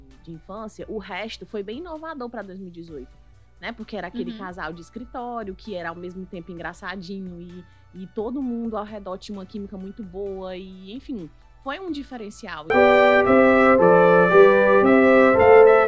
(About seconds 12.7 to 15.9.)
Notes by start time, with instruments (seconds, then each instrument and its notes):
12.70 tuba B3, trombone G4, horn D5, trumpet G5
13.25 tuba C4, horn C5, trumpet E5
13.78 tuba F3, trombone A4, trumpet D5
14.30 tuba G3, trombone G4, horn B4
14.81 tuba C4, horn C5, trumpet E5
15.34 tuba A3, trombone A4, trumpet F5
15.66 trumpet E5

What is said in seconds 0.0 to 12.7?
de infância, o resto foi bem inovador pra 2018. Né? Porque era aquele Uhum. casal de escritório que era ao mesmo tempo engraçadinho e, e todo mundo ao redor tinha uma química muito boa e, enfim, foi um diferencial.